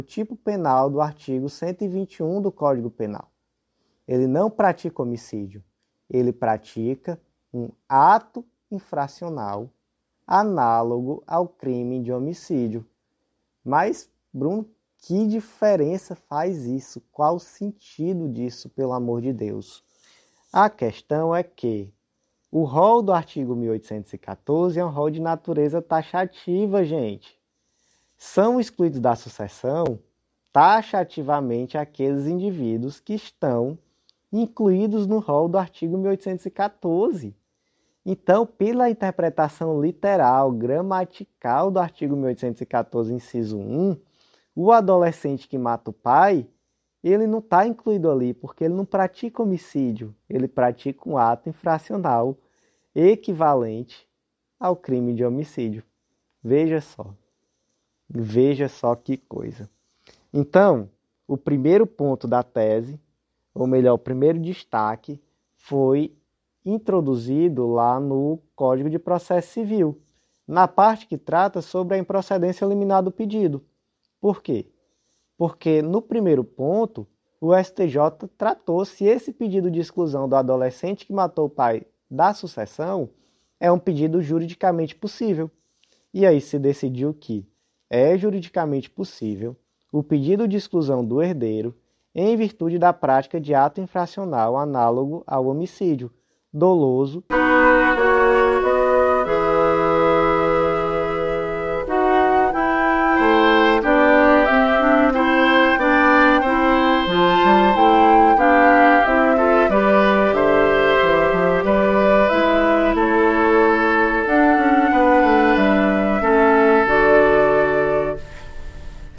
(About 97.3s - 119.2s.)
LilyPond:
<<
  \new Staff \with { instrumentName = "flute" } { \time 4/4 \tempo 4 = 92 b'4 cis''4 dis''4 e''4~ | e''2. fis''4 | g''2 d''4 e''4 | g''2. a''4 |
g''4 f''4 e''4 d''4 | e''2 d''4 e''4 | cis''2 fis''2 | e''2 d''2 | }
  \new Staff \with { instrumentName = "oboe" } { \time 4/4 fis'2 b'2~ | b'1~ | b'4 c''4 g'2 | c''4 d''4 c''2~ |
c''4 g'4. a'8 b'4 | c''2 b'2 | a'2. b'4~ | b'4 a'2. | }
  \new Staff \with { instrumentName = "clarinet" } { \time 4/4 dis'4 fis'2 gis'4~ | gis'2. fis'4 | e'2 d'4 c'8 d'8 | e'4 d'4 e'4 f'4 |
e'4 d'4 e'8 f'8 g'4~ | g'2. e'4~ | e'2 d'2~ | d'4 cis'4 fis'2 | }
  \new Staff \with { instrumentName = "bassoon" } { \time 4/4 b4 ais4 b4 e4~ | e2. dis'4 | e'4 a4 b4 c'4~ | c'4 b4 c'4 f8 g8 |
a4 b4 c'4 g4 | d4 e8 f8 g4 gis4 | a2 d'8 cis'8 b8 a8 | g4 a4 d2 | }
>>